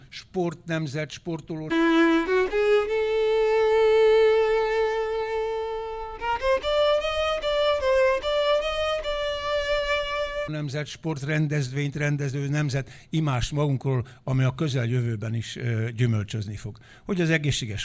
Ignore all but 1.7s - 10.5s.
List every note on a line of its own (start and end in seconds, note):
1.70 2.27 E4
2.27 2.47 F#4
2.50 2.88 G#4
2.88 6.18 A4
6.19 6.39 A#4
6.40 6.60 C5
6.62 7.00 D5
7.00 7.40 D#5
7.41 7.80 D5
7.80 8.20 C5
8.22 8.61 D5
8.61 9.01 D#5
9.03 10.48 D5